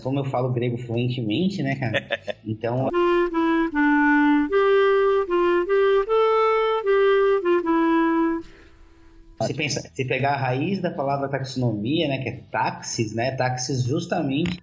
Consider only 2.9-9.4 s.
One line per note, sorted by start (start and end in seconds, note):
2.90 3.29 F4
3.30 3.69 E4
3.71 4.49 D4
4.49 5.27 G4
5.27 5.66 F4
5.66 6.05 G4
6.06 6.83 A4
6.83 7.42 G4
7.42 7.61 F4
7.62 8.40 E4